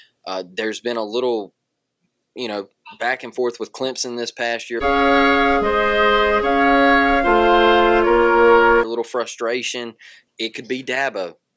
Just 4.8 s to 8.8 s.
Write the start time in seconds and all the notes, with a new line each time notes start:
4.80 C#4 G#4 C#5 F5
5.61 G#3 C5 D#5
6.42 C#4 C#5 F5
7.23 A3 F4 C5
8.01 A#3 A#4 C#5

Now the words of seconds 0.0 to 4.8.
Uh, there's been a little, you know, back and forth with Clemson this past year.